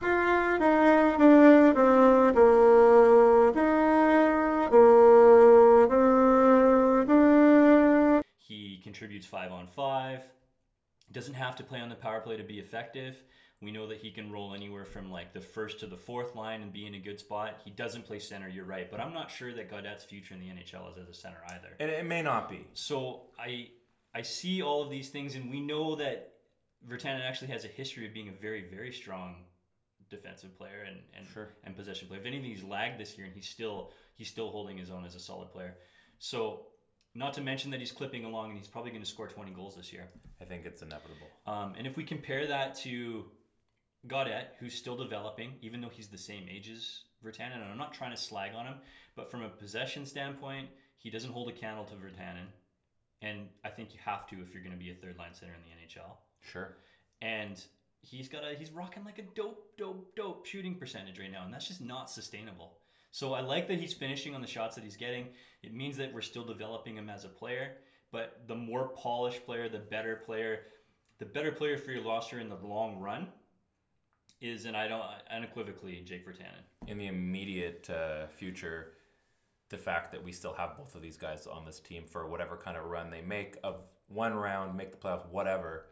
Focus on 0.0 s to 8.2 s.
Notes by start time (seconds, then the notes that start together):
0.01 F4
0.59 D#4
1.18 D4
1.74 C4
2.35 A#3
3.54 D#4
4.71 A#3
5.88 C4
7.06 D4